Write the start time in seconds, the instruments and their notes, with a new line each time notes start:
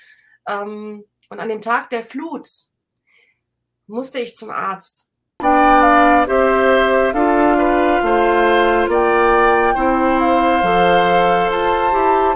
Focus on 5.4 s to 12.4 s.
5.40 bassoon B3, clarinet D4, oboe D5, flute G5
5.81 flute F5
6.26 bassoon C4, clarinet G4, oboe C5, flute E5
7.13 bassoon D4, clarinet F4, oboe A4, flute F5
7.58 oboe B4
8.02 bassoon A3, oboe C5
8.87 bassoon A#3, oboe D5, flute G5
9.74 bassoon C4, clarinet E4, oboe C5
10.19 flute F5
10.62 bassoon F3, clarinet A4
11.50 bassoon F4, flute A5
11.91 bassoon E4, clarinet G4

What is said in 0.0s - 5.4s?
Ähm, und an dem Tag der Flut musste ich zum Arzt